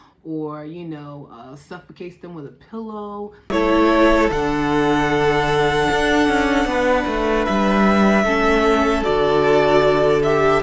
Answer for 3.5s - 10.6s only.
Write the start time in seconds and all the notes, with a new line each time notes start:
3.50 A3 E4 A4 C#5
4.30 D3 D4 F#5
5.90 D4
6.28 C#4
6.65 B3 B4
7.06 A3
7.45 G3 E5
8.23 A3 C#4 A4
9.03 D3 F#4 D5
10.23 G4 E5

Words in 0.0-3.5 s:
or you know uh, suffocates them with a pillow.